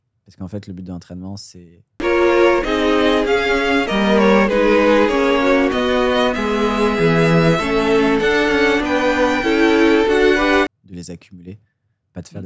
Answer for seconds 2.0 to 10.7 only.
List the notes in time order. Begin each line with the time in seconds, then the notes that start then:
2.00 A#3 F4 A#4 C#5
2.63 C4 D#4 G#4 D#5
3.24 C#4 F5
3.86 G3 A#3 A#4 D#5
4.18 C#5
4.48 G#3 D#4 G#4 B4
5.08 A#3 C#4 C#5
5.41 F#4
5.71 B3 D#5
6.33 G#3 G#4 E5
6.98 E3
7.58 A3 C#4 A4
8.20 D4 F#5
8.48 C#4
8.80 B3 B4 G5
9.42 C#4 E4 A4
10.07 D4 F#4 F#5
10.35 G4 B4